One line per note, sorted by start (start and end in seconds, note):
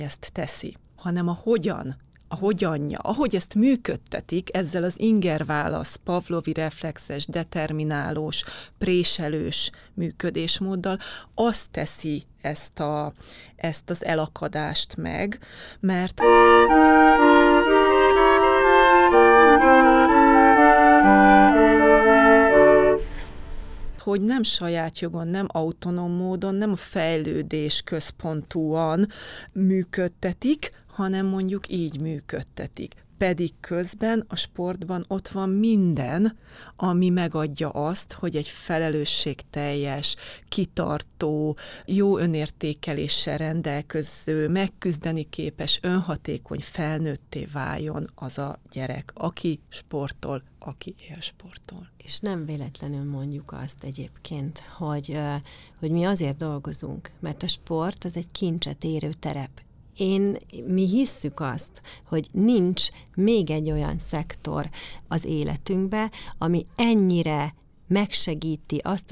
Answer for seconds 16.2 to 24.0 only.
16.20 16.68 A#3
16.20 16.68 F4
16.20 16.68 D5
16.20 16.69 A#5
16.68 17.16 D#4
16.68 17.89 A#4
16.68 17.17 G5
17.16 17.64 D4
17.16 17.66 F4
17.16 18.62 A#5
17.64 18.12 D#4
17.64 18.87 G4
17.89 18.13 C5
18.14 18.62 E4
18.14 18.39 C#5
18.42 19.10 C5
18.62 19.11 F4
18.62 19.11 A5
18.87 19.35 F4
19.10 19.59 A#3
19.10 19.59 D5
19.10 20.07 G5
19.37 19.46 E4
19.46 19.58 D4
19.58 20.08 C4
19.58 20.55 E4
19.58 19.83 C5
19.84 20.07 A#4
20.07 20.54 C#4
20.07 21.03 A4
20.07 20.31 A5
20.33 20.55 G5
20.54 21.02 D4
20.54 22.01 D4
20.54 21.03 F#5
21.02 21.51 G3
21.02 21.52 B4
21.02 21.51 G5
21.51 22.49 A3
21.51 22.99 A4
21.51 21.75 E5
21.78 22.02 D5
22.01 22.49 C#4
22.01 22.50 E5
22.49 22.98 D3
22.49 22.97 F#4
22.49 22.98 D5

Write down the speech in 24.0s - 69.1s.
hogy nem saját jogon, nem autonóm módon, nem a fejlődés központúan működtetik, hanem mondjuk így működtetik pedig közben a sportban ott van minden, ami megadja azt, hogy egy felelősségteljes, kitartó, jó önértékeléssel rendelkező, megküzdeni képes, önhatékony felnőtté váljon az a gyerek, aki sportol, aki él sportol. És nem véletlenül mondjuk azt egyébként, hogy, hogy mi azért dolgozunk, mert a sport az egy kincset érő terep, én, mi hisszük azt, hogy nincs még egy olyan szektor az életünkbe, ami ennyire megsegíti azt